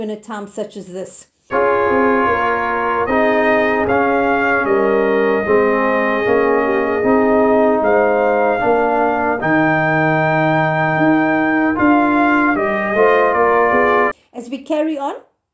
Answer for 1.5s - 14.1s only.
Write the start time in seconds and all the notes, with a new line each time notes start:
1.50 C#4 F4 G#4 C#5
1.89 C4
2.26 A#3 A#4
3.06 C4 D#4 G#4 D#5
3.86 C#4 F5
4.64 G3 A#4 D#5
5.45 G#3 C4 G#4
6.24 A#3 C#4
6.64 G4
6.83 G#4
7.03 C4 D#4
7.81 G#3 C5 F5
8.59 A#3 D4 A#4
9.40 D#3 D#4 G5
10.97 D#4
11.75 D4 F4 F5
12.54 G3 G4 D#5
12.94 A3 F4 C5
13.33 A#3 A#4 D5
13.71 B3 G#4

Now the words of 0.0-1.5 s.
in a time such as this.